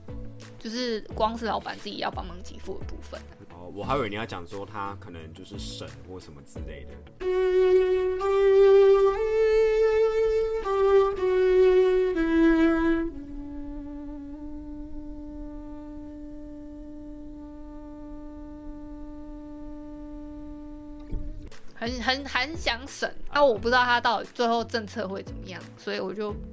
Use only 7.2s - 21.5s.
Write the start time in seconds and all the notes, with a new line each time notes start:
7.21 F#4
8.19 G4
9.14 A4
10.63 G4
11.17 F#4
12.14 E4
13.08 D4